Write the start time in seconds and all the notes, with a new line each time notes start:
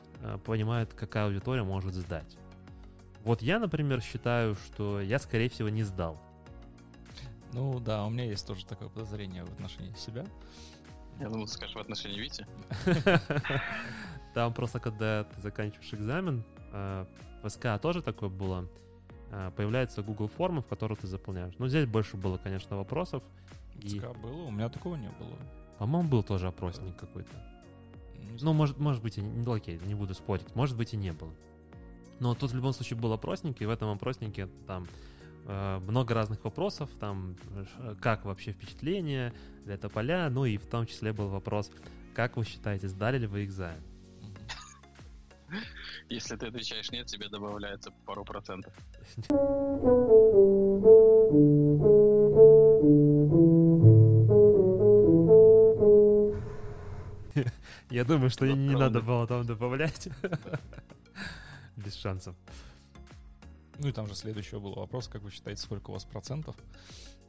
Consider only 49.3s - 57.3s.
49.30 C#4
49.84 B3
50.07 A3
50.32 G3
50.83 A3
51.30 D3
51.82 G#3
52.35 A3
52.80 D3
53.31 E3
53.81 A2
54.28 G#3
54.55 F#3
54.78 G#3
55.04 E3
55.26 A3
55.79 G#3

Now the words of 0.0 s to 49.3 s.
э, понимают, какая аудитория может сдать. Вот я, например, считаю, что я, скорее всего, не сдал. Ну да, у меня есть тоже такое подозрение в отношении себя. Я думал, ты скажешь в отношении Вити. Там просто, когда ты заканчиваешь экзамен, э, в СКА тоже такое было, э, появляется Google форма, в которую ты заполняешь. Ну, здесь больше было, конечно, вопросов. СКА было? У меня такого не было. По-моему, был тоже опросник какой-то. Ну, может, может быть, и не, ну, окей, не буду спорить. Может быть, и не было. Но тут в любом случае был опросник, и в этом опроснике там много разных вопросов, там как вообще впечатление, это поля, ну и в том числе был вопрос, как вы считаете, сдали ли вы экзамен? Если ты отвечаешь нет, тебе добавляется пару процентов.